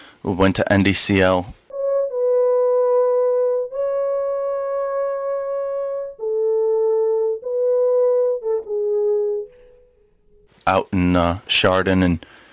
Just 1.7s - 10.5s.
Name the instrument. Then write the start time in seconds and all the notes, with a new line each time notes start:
horn
1.70 C#5
2.10 B4
3.71 C#5
6.18 A4
7.42 B4
8.41 A4
8.66 G#4